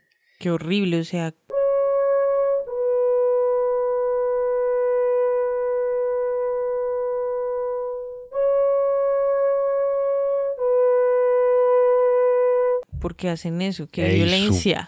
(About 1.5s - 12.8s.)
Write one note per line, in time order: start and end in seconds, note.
1.50 2.63 C#5
2.66 8.31 B4
8.31 10.58 C#5
10.58 12.83 B4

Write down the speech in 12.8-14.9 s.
¿por qué hacen eso? Qué Ey, violencia.